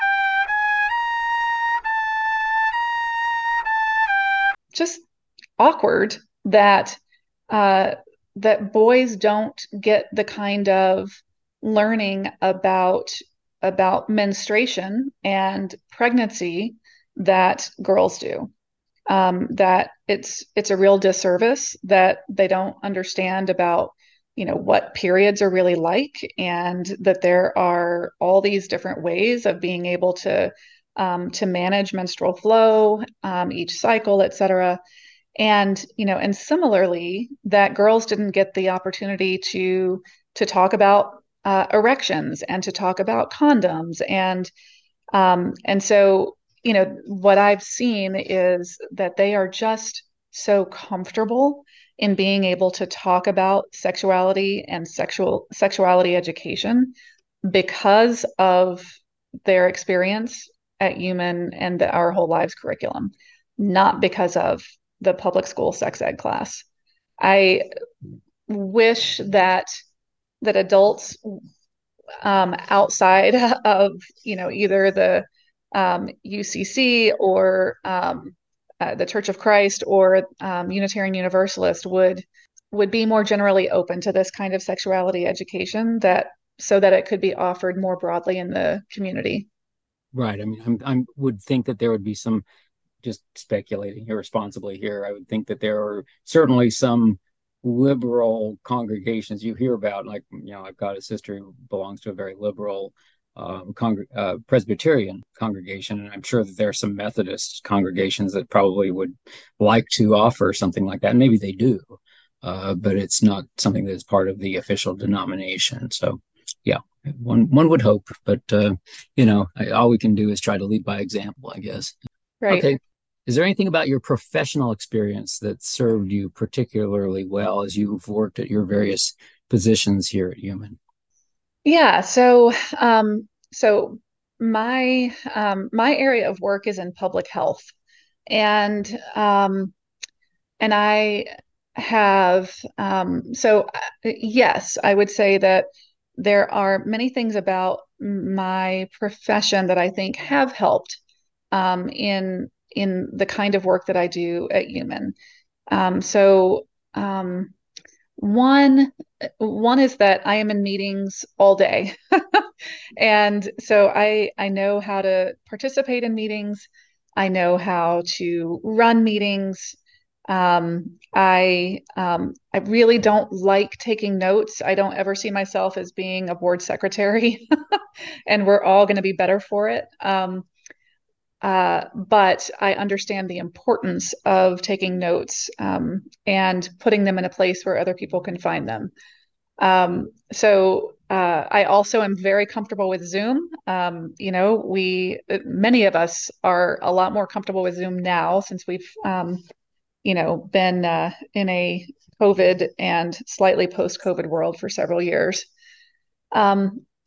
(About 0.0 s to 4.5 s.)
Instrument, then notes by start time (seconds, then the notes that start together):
trumpet
0.00 G5
0.47 G#5
0.89 A#5
1.83 A5
2.72 A#5
3.64 A5
4.07 G5